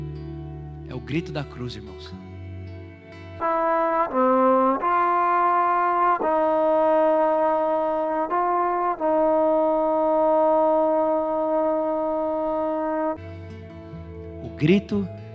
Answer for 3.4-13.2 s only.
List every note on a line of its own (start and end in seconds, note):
3.40 4.10 E4
4.10 4.80 C4
4.80 6.20 F4
6.22 8.29 D#4
8.29 8.98 F4
8.98 13.17 D#4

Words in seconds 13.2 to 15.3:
O grito